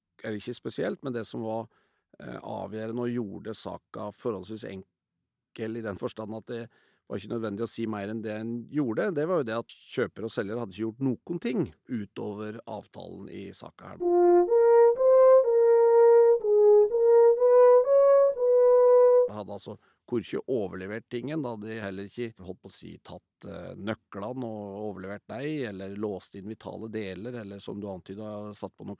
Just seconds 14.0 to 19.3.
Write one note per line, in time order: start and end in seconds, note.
14.00 14.47 F4
14.47 14.95 A#4
14.96 15.44 C5
15.44 16.40 A#4
16.40 16.88 G#4
16.90 17.36 A#4
17.36 17.84 B4
17.84 18.32 C#5
18.36 19.28 B4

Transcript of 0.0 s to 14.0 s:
Eller ikke spesielt, men det som var eh, avgjørende og gjorde saka forholdsvis enkel i den forstand at det var ikke nødvendig å si mer enn det en gjorde, det var jo det at kjøper og selger hadde ikke gjort noen ting utover avtalen i saka her.